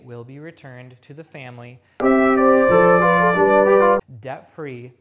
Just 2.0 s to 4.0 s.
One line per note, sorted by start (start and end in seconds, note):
2.00 2.67 C4
2.00 2.66 G4
2.00 2.36 E5
2.36 3.02 C5
2.36 4.00 D5
2.69 3.35 F3
2.69 3.00 A4
3.00 3.33 F4
3.00 3.18 B4
3.19 3.36 A4
3.34 4.00 G3
3.34 3.65 D4
3.34 4.00 B4
3.65 3.80 G4
3.80 3.97 F4